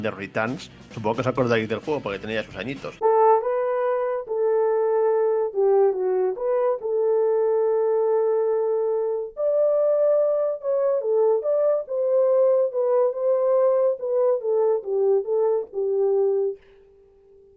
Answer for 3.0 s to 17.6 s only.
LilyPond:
\new Staff \with { instrumentName = "horn" } { \time 4/4 \tempo 4 = 142 a'4 b'2 a'4~ | a'2 g'4 fis'4 | b'4 a'2.~ | a'2. d''4~ |
d''2 cis''4 a'4 | d''4 c''2 b'4 | c''2 b'4 a'4 | g'4 a'4 g'2 | }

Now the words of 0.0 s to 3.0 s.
Returns. Supongo que os acordáis del juego porque tenía sus añitos.